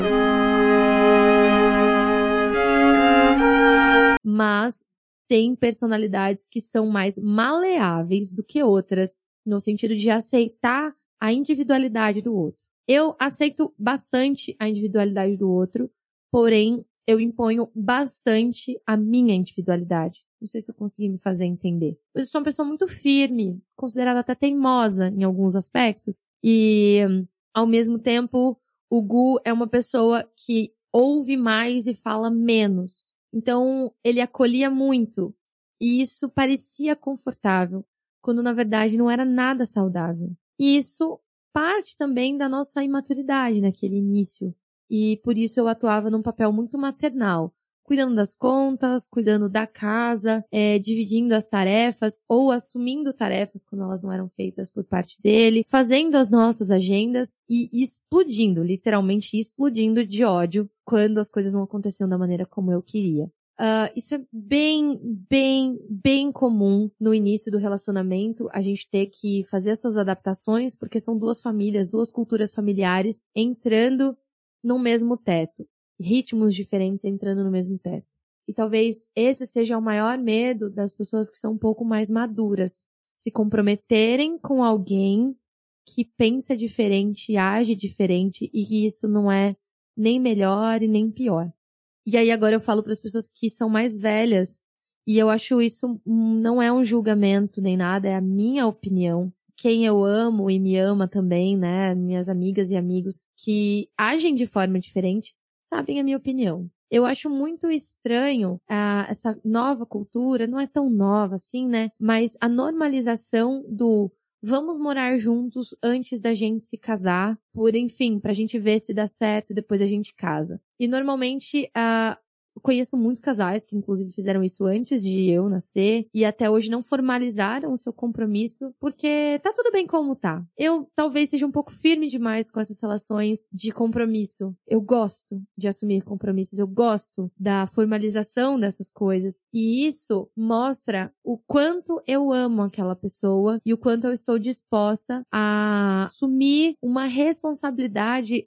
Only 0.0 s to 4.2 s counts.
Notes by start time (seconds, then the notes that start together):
0.00 G#3 C4 G#4 D#5
2.53 C#4 F5
2.97 C4
3.36 A#3 A#4 G5